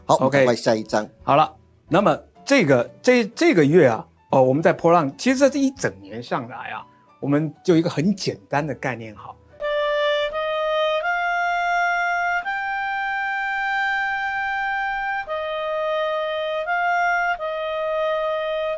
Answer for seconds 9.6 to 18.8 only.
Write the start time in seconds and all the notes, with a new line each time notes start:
9.60 D5
10.31 D#5
11.01 F5
12.43 G5
15.26 D#5
16.65 F5
17.38 D#5